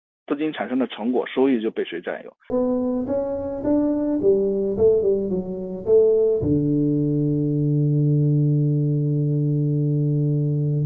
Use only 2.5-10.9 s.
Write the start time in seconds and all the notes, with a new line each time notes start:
2.50 B3
3.07 C#4
3.63 D4
4.21 G3
4.77 A3
5.02 G3
5.29 F#3
5.85 A3
6.41 D3